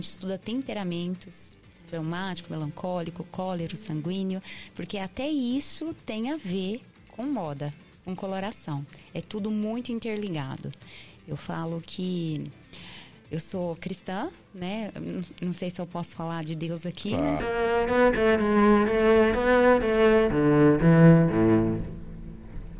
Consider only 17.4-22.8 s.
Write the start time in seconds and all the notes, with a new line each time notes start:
17.40 A#3
17.88 B3
18.16 A3
18.39 G#3
18.87 A3
19.34 B3
19.81 A3
20.30 D3
20.80 E3
21.30 A2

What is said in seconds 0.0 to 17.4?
estuda temperamentos, reumático, melancólico, cólero, sanguíneo, porque até isso tem a ver com moda, com coloração. É tudo muito interligado. Eu falo que eu sou cristã, né? Não sei se eu posso falar de Deus aqui, claro, mas